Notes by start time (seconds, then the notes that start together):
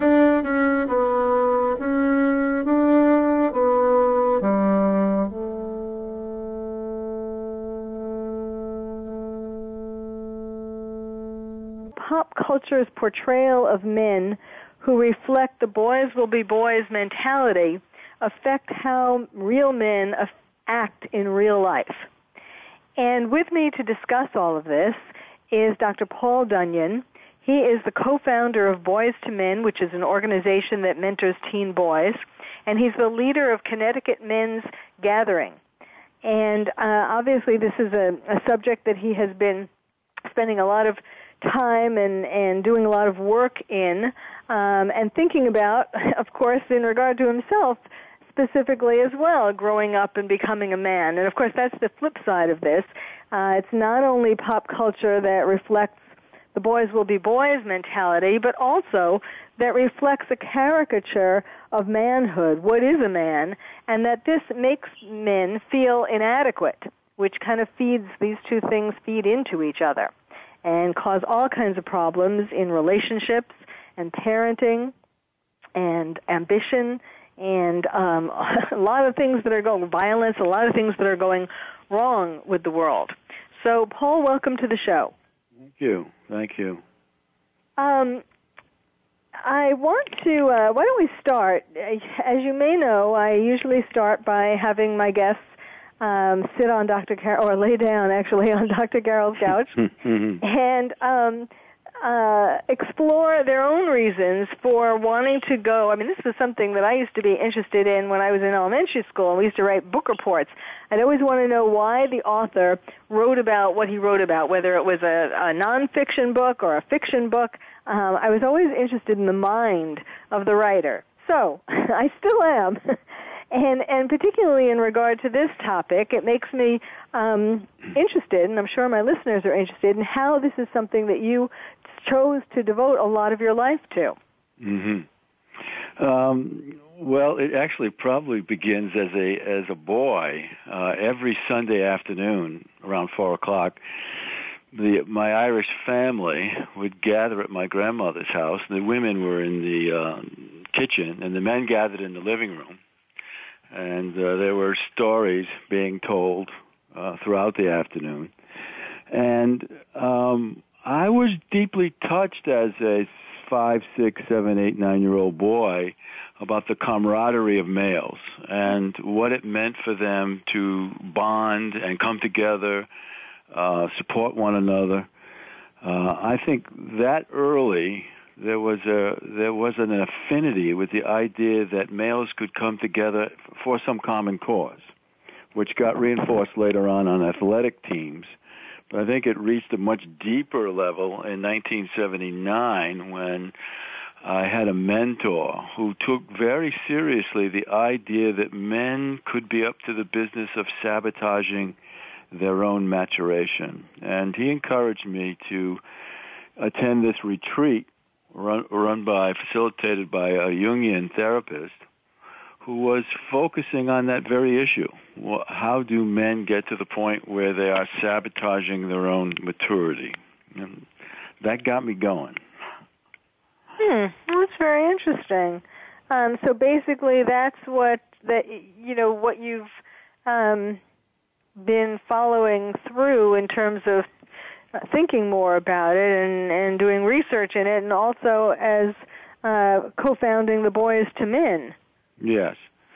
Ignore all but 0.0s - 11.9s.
0.00 D4
0.43 C#4
0.87 B3
1.79 C#4
2.65 D4
3.52 B3
4.40 G3
5.28 A3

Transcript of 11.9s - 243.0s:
pop culture's portrayal of men who reflect the boys will be boys mentality affect how real men act in real life. And with me to discuss all of this is Dr. Paul Dunion. He is the co-founder of Boys to Men, which is an organization that mentors teen boys, and he's the leader of Connecticut Men's Gathering. And uh, obviously, this is a, a subject that he has been spending a lot of time and, and doing a lot of work in, um, and thinking about, of course, in regard to himself specifically as well, growing up and becoming a man. And of course, that's the flip side of this. Uh, it's not only pop culture that reflects the boys will be boys mentality, but also that reflects a caricature of manhood, what is a man, and that this makes men feel inadequate, which kind of feeds, these two things feed into each other and cause all kinds of problems in relationships and parenting and ambition and um, a lot of things that are going violence, a lot of things that are going wrong with the world. So, Paul, welcome to the show. Thank you. Thank you. Um, I want to. Uh, why don't we start? As you may know, I usually start by having my guests um, sit on Dr. Carol or lay down, actually, on Dr. Carol's couch, and um, uh, explore their own reasons for wanting to go. I mean, this was something that I used to be interested in when I was in elementary school, and we used to write book reports. I'd always want to know why the author wrote about what he wrote about, whether it was a, a nonfiction book or a fiction book. Um, I was always interested in the mind of the writer. So, I still am. and and particularly in regard to this topic, it makes me um, interested, and I'm sure my listeners are interested in how this is something that you chose to devote a lot of your life to. Mm-hmm. Um, well, it actually probably begins as a as a boy. Uh, every Sunday afternoon around four o'clock, the my Irish family would gather at my grandmother's house. The women were in the uh, kitchen, and the men gathered in the living room. And uh, there were stories being told uh, throughout the afternoon. And um, I was deeply touched as a five, six, seven, eight, nine year old boy about the camaraderie of males and what it meant for them to bond and come together, uh, support one another. Uh, I think that early there was a there was an affinity with the idea that males could come together for some common cause, which got reinforced later on on athletic teams but I think it reached a much deeper level in 1979 when I had a mentor who took very seriously the idea that men could be up to the business of sabotaging their own maturation. And he encouraged me to attend this retreat run, run by, facilitated by a Jungian therapist who was focusing on that very issue. How do men get to the point where they are sabotaging their own maturity? And that got me going. Hmm, that's very interesting. Um, so basically, that's what that you know what you've um, been following through in terms of thinking more about it and and doing research in it, and also as uh, co-founding the Boys to Men. Yes.